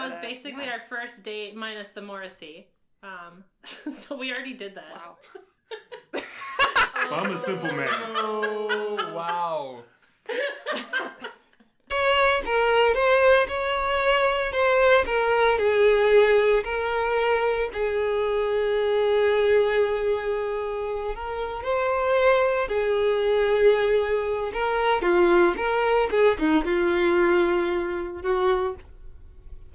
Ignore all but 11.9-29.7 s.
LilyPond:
\new Staff \with { instrumentName = "violin" } { \time 4/4 \tempo 4 = 114 cis''4 ais'4 c''4 cis''4~ | cis''4 c''4 ais'4 gis'4~ | gis'4 ais'2 gis'4~ | gis'1~ |
gis'4. ais'4 c''4.~ | c''8 gis'2.~ gis'8 | ais'4 f'4 ais'4 gis'8 dis'8 | f'2. fis'4 | }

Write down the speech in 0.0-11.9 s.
was But, uh, basically yeah. our first date minus the Morrissey. Um, so we already did that. Wow. I'm a simple man. Oh, wow.